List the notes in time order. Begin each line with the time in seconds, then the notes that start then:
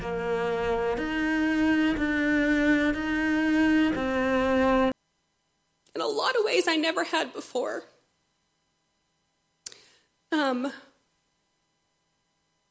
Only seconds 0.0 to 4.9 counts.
0.00 A#3
0.97 D#4
1.97 D4
2.94 D#4
3.95 C4